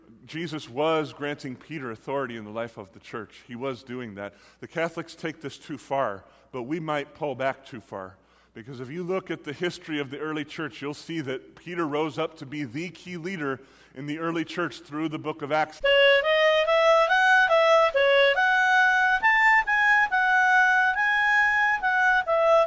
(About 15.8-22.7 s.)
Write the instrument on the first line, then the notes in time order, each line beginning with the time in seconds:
clarinet
15.83 C#5
16.23 D#5
16.66 E5
17.09 F#5
17.48 E5
17.94 C#5
18.35 F#5
19.21 A5
19.66 G#5
20.10 F#5
20.94 G#5
21.80 F#5
22.25 E5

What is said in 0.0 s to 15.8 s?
Jesus was granting Peter authority in the life of the church. He was doing that. The Catholics take this too far, but we might pull back too far. Because if you look at the history of the early church, you'll see that Peter rose up to be the key leader in the early church through the book of Acts.